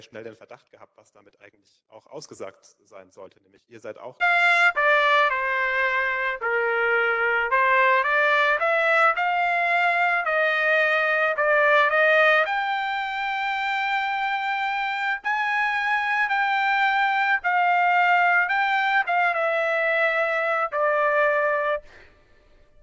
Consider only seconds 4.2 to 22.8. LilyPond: \new Staff \with { instrumentName = "trumpet" } { \time 4/4 \tempo 4 = 109 f''4 d''4 c''2 | ais'2 c''4 d''4 | e''4 f''2 dis''4~ | dis''4 d''4 dis''4 g''4~ |
g''1 | gis''2 g''2 | f''2 g''4 f''8 e''8~ | e''2 d''2 | }